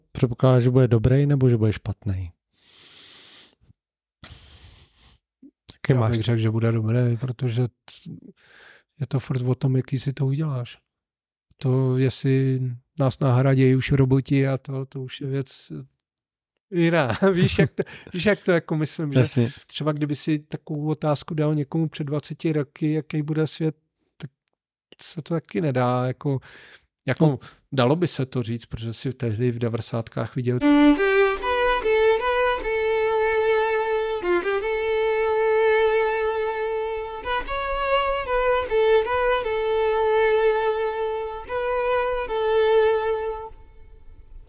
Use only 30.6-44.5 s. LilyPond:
\new Staff \with { instrumentName = "violin" } { \time 4/4 \tempo 4 = 149 d'4 g'4 b'4 a'4 | b'4 a'2.~ | a'4 f'8 g'8 a'2~ | a'1~ |
a'8 b'8 cis''2 b'4 | a'4 b'4 a'2~ | a'2. b'4~ | b'4 a'2. | }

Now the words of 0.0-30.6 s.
předpokládám, že bude dobrý nebo že bude špatný. Jaký Já máš? bych řekl, že bude dobrý, protože je to furt o tom, jaký si to uděláš. To, jestli nás nahradí už roboti a to, to už je věc jiná. víš, jak to, víš, jak to jako myslím, že Jasně. třeba kdyby si takovou otázku dal někomu před 20 roky, jaký bude svět, tak se to taky nedá, jako jako no. dalo by se to říct, protože si tehdy v 90. viděl